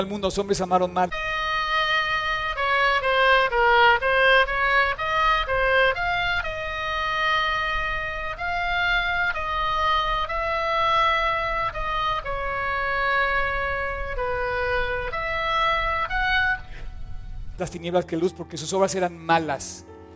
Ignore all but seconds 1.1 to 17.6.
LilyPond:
\new Staff \with { instrumentName = "oboe" } { \time 4/4 \tempo 4 = 124 dis''2. cis''4 | c''4 ais'4 c''4 cis''4 | dis''4 c''4 f''4 dis''4~ | dis''2. f''4~ |
f''4 dis''2 e''4~ | e''2 dis''4 cis''4~ | cis''2. b'4~ | b'4 e''2 fis''4 | }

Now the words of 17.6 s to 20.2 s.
las tinieblas que la luz porque sus obras eran malas.